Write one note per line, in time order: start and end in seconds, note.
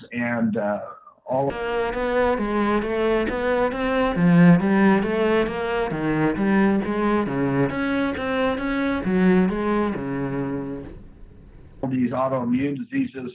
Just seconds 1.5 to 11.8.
1.50 1.93 A#3
1.93 2.37 B3
2.37 2.82 G#3
2.82 3.27 A3
3.29 3.71 B3
3.71 4.16 C4
4.16 4.59 F3
4.59 5.02 G3
5.02 5.46 A3
5.46 5.91 A#3
5.91 6.35 D#3
6.35 6.80 G3
6.84 7.26 G#3
7.26 7.69 C#3
7.69 8.14 C#4
8.17 8.58 C4
8.58 9.02 C#4
9.04 9.49 F#3
9.49 9.93 G#3
9.94 10.83 C#3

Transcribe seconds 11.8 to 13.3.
of these autoimmune diseases